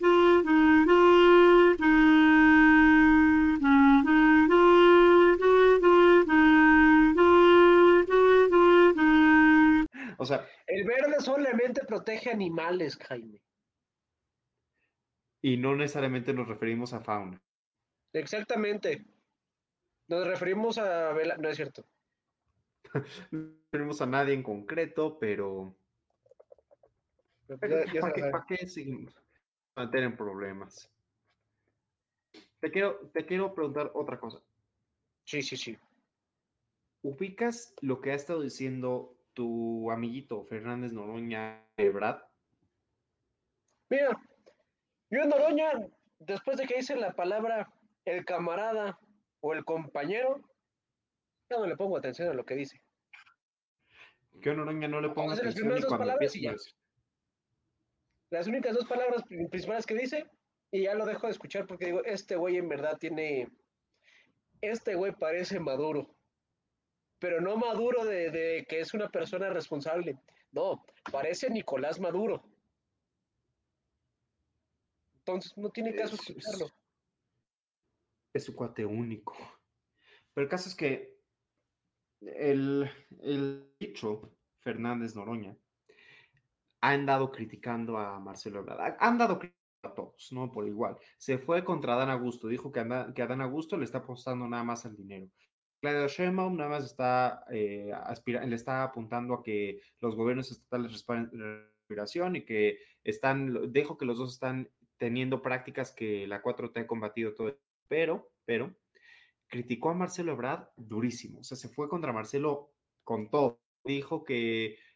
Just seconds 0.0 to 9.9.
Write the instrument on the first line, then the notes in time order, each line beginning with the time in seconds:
clarinet
0.00 F4
0.43 D#4
0.85 F4
1.78 D#4
3.59 C#4
4.03 D#4
4.47 F4
5.38 F#4
5.79 F4
6.25 D#4
7.14 F4
8.07 F#4
8.49 F4
8.94 D#4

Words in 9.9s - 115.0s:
o sea, el verde solamente protege animales, Jaime. Y no necesariamente nos referimos a fauna. Exactamente. Nos referimos a no es cierto. no referimos a nadie en concreto, pero. ¿Para, qué, seguimos? Para tener problemas. Te quiero, te quiero preguntar otra cosa. Sí, sí, sí. ¿Ubicas lo que ha estado diciendo tu amiguito Fernández Noroña Ebrard? Mira, yo en Noroña, después de que dice la palabra el camarada o el compañero, ya no le pongo atención a lo que dice. Que no le pongo Vamos a hacer las atención cuando palabras y Las únicas dos palabras pri- principales que dice, y ya lo dejo de escuchar porque digo, este güey en verdad tiene, este güey parece maduro, pero no maduro de, de que es una persona responsable, no, parece Nicolás Maduro. Entonces no tiene caso Es- es- escucharlo. es su cuate único. Pero el caso es que el, el dicho Fernández Noroña ha andado criticando a Marcelo Ebrard. Ha- Han dado crítica a todos, ¿no? Por igual. Se fue contra Dan Augusto. Dijo que, anda- que a Dan Augusto le está apostando nada más al dinero. Claudio Sheinbaum nada más está, eh, aspira- le está apuntando a que los gobiernos estatales respiración y que están, dejo que los dos están teniendo prácticas que la 4T ha combatido todo pero, pero, criticó a Marcelo Ebrard durísimo. O sea, se fue contra Marcelo con todo. Dijo que